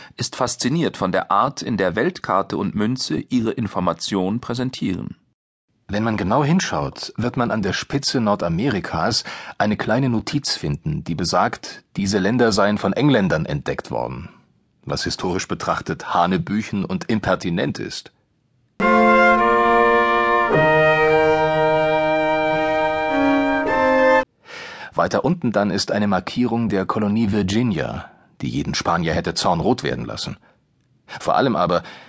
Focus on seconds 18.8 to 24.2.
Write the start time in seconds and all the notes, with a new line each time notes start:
18.80 A3 F4 C5 F5
19.37 A#3 A#4 D5
20.51 D#3 D#4 D#5
21.09 G5
22.53 D#4
23.08 C#4
23.66 C4 C5 A5